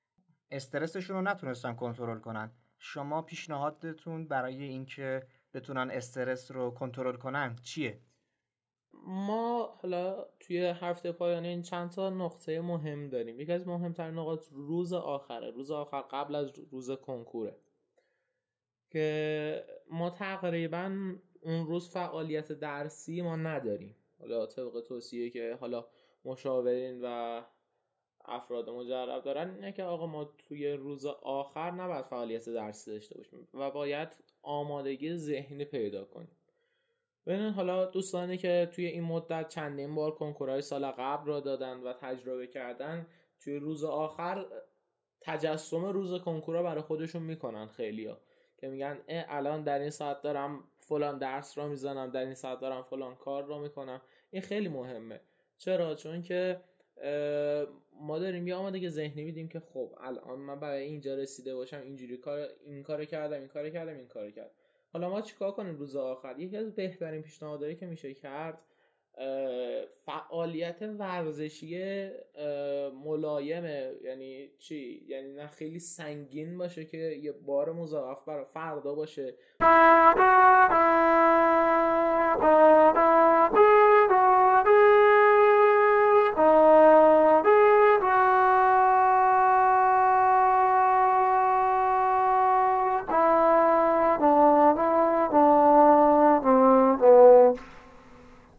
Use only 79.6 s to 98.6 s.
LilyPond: \new Staff \with { instrumentName = "trombone" } { \time 4/4 \tempo 4 = 107 e'4 fis'4 e'2~ | e'4 dis'4 e'4 gis'4 | fis'4 gis'2. | dis'2 gis'4 fis'4~ |
fis'1~ | fis'1 | e'2 d'4 e'4 | d'2 c'4 b4 | }